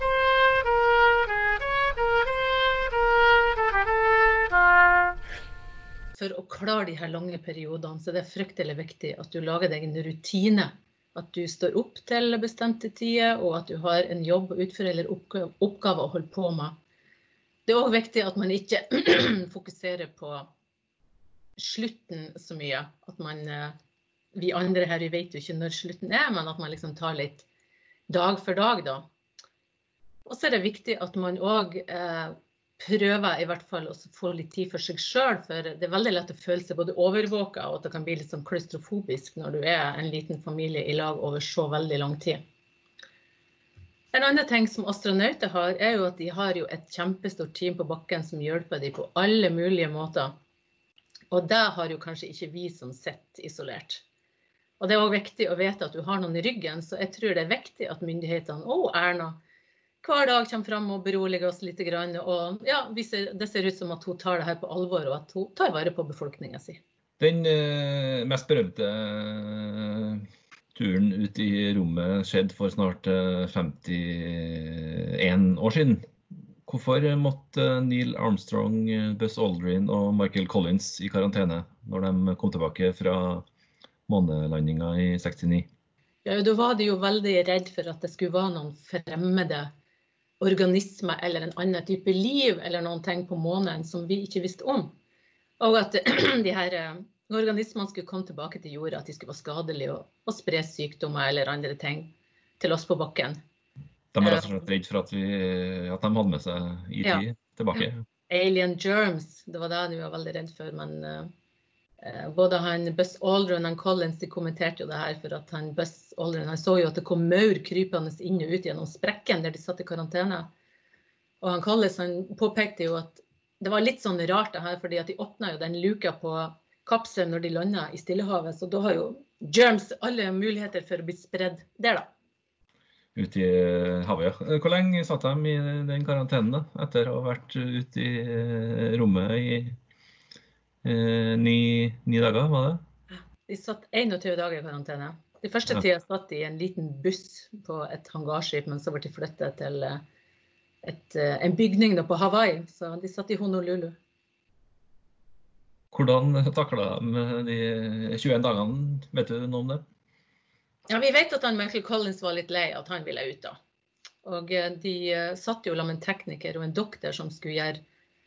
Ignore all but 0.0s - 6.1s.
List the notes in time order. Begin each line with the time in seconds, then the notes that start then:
0.00 C5
0.64 A#4
1.27 G#4
1.60 C#5
1.96 A#4
2.25 C5
2.91 A#4
3.56 A4
3.72 G4
3.85 A4
4.50 F4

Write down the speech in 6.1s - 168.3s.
for å klare de her lange periodene, så er det fryktelig viktig at du lager deg en rutine. At du står opp til bestemte tider, og at du har en jobb å utføre eller oppgave å holde på med. Det er òg viktig at man ikke fokuserer på slutten så mye. At man eh, Vi andre her vi vet jo ikke når slutten er, men at man liksom tar litt dag for dag, da. Og så er det viktig at man òg eh, prøver i hvert fall å få litt tid for seg sjøl. For det er veldig lett å føle seg både overvåka og at det kan bli litt sånn klaustrofobisk når du er en liten familie i lag over så veldig lang tid. En annen ting som astronauter har, er jo at de har jo et kjempestort team på bakken som hjelper dem på alle mulige måter. Og det har jo kanskje ikke vi som sitter isolert. Og det er òg viktig å vite at du har noen i ryggen, så jeg tror det er viktig at myndighetene og Erna hver dag kommer fram og beroliger oss litt. Og ja, det ser ut som at hun tar det her på alvor, og at hun tar vare på befolkninga si. Den eh, mest berømte eh, turen ut i rommet skjedde for snart eh, 51 år siden. Hvorfor måtte Neil Armstrong, Buzz Aldrin og Michael Collins i karantene når de kom tilbake fra månelandinga i 69? Ja, Da var de jo veldig redd for at det skulle være noen fremmede organismer eller en annen type liv eller noen ting på månen som vi ikke visste om. Og at de her eh, organismene skulle komme tilbake til jorda, at de skulle være skadelige og, og spre sykdommer eller andre ting til oss på bakken. De var rett og slett redd for at, vi, at de hadde med seg IT ja. tilbake? Alien germs, det var det de var veldig redd for. Men uh, både han Buzz Aldrin og Collins de kommenterte jo det her. For at han Buzz Aldrin han så jo at det kom maur krypende inn og ut gjennom sprekken der de satt i karantene. Og han Collins han påpekte jo at det var litt sånn rart det her, fordi at de åpna jo den luka på kapselen når de landa i Stillehavet. Så da har jo germs alle muligheter for å bli spredd der, da. Ute i havet. Hvor lenge satt de i den karantenen da, etter å ha vært ute i eh, rommet i eh, ni, ni, dager, var det? De satt 21 dager i karantene. De første tida satt de i en liten buss på et hangarskip, men så ble de flyttet til eh, et, eh, en bygning på Hawaii. Så de satt i Honolulu. Hvordan takla de de 21 dagene? Vet du noe om det? Ja, Vi vet at han Michael Collins var litt lei at han ville ut. da. Og eh, De uh, satt jo sammen med en tekniker og en doktor som skulle gjøre